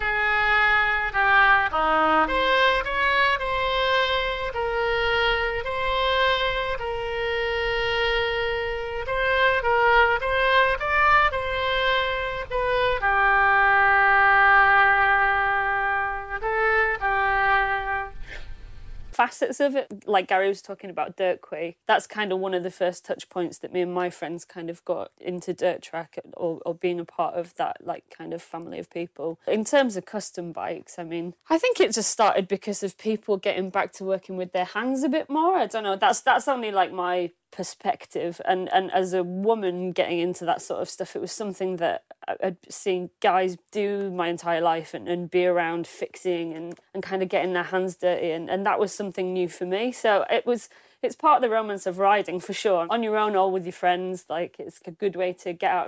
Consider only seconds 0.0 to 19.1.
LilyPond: \new Staff \with { instrumentName = "oboe" } { \time 4/4 \tempo 4 = 106 gis'2 g'4 dis'4 | c''4 cis''4 c''2 | ais'2 c''2 | ais'1 |
c''4 ais'4 c''4 d''4 | c''2 b'4 g'4~ | g'1~ | g'4 a'4 g'2 | }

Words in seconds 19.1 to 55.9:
facets of it. Like Gary was talking about dirt quake. That's kind of one of the first touch points that me and my friends kind of got into dirt track or, or being a part of that, like, kind of family of people. In terms of custom bikes, I mean, I think it just started because of people getting back to working with their hands a bit more. I don't know. That's that's only like my perspective. And and as a woman getting into that sort of stuff it was something that i'd seen guys do my entire life and, and be around fixing and and kind of getting their hands dirty. And, and that was something new for me. So it was it's part of the romance of riding for sure. On your own or with your friends like it's a good way to get out